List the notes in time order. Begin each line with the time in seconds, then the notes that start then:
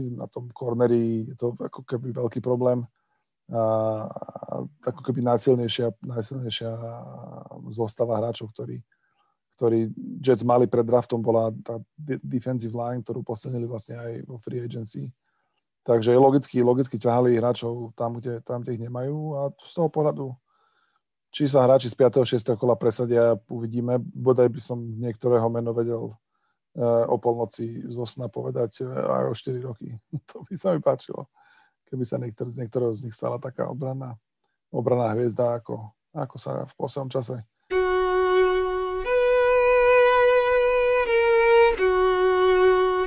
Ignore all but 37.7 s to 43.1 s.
37.71 F#4
39.04 B4
41.06 A#4
41.78 F#4